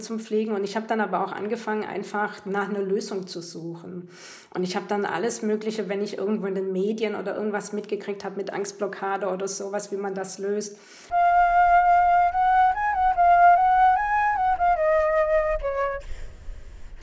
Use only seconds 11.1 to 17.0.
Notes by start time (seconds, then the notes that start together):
11.10 F5
12.31 F#5
12.74 G#5
12.93 F#5
13.15 F5
13.56 F#5
13.96 G#5
14.36 F#5
14.58 F5
14.76 D#5
15.61 C#5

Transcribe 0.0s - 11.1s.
zum Pflegen. Und ich habe dann aber auch angefangen, einfach nach einer Lösung zu suchen. Und ich habe dann alles Mögliche, wenn ich irgendwo in den Medien oder irgendwas mitgekriegt habe mit Angstblockade oder sowas, wie man das löst,